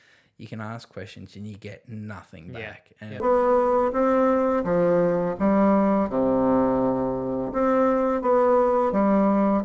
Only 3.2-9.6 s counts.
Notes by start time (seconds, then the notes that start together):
3.20 B3
3.92 C4
4.64 F3
5.39 G3
6.09 C3
7.52 C4
8.21 B3
8.91 G3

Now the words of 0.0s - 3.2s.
you can ask questions and you get nothing Yeah, back and yeah.